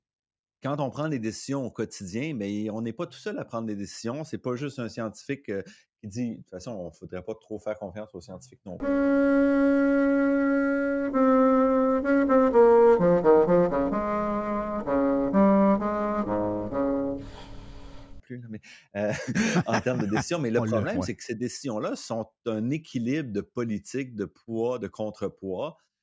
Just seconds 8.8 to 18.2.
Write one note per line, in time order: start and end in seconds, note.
8.80 11.12 C#4
11.12 12.02 C4
12.02 12.25 C#4
12.28 12.51 C4
12.52 12.98 A#3
12.98 13.22 F3
13.22 13.46 D#3
13.46 13.69 F3
13.69 13.90 C#3
13.90 14.83 G#3
14.85 15.31 C#3
15.32 15.78 G3
15.78 16.24 G#3
16.24 16.70 G#2
16.70 17.16 C#3